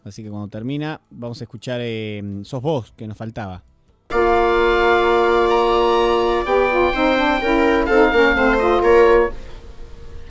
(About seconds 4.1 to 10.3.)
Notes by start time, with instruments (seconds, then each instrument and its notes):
4.10 bassoon A#3, saxophone F4, viola D5, oboe F5
5.49 oboe A#5
6.44 bassoon B3, saxophone G4, oboe G5
6.69 saxophone F4
6.93 bassoon C4, saxophone D#4, viola C5
7.16 saxophone D4
7.41 bassoon C#4, saxophone E4, viola A#4
7.85 bassoon C4, saxophone D#4, viola A4, oboe F5
8.12 bassoon A#3, saxophone C#4, viola A#4
8.34 bassoon A3, saxophone C4, viola C5
8.58 saxophone F4, oboe D#5
8.81 bassoon A#3, viola A#4, oboe C#5